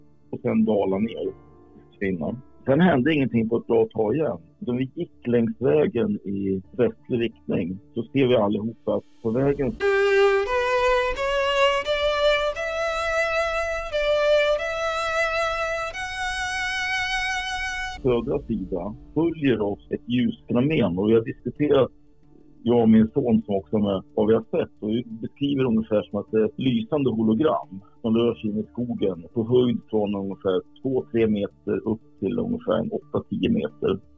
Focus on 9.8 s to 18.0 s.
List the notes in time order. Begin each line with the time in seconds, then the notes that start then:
9.80 G4
10.45 B4
11.16 C#5
11.85 D5
12.55 E5
13.91 D5
14.58 E5
15.93 F#5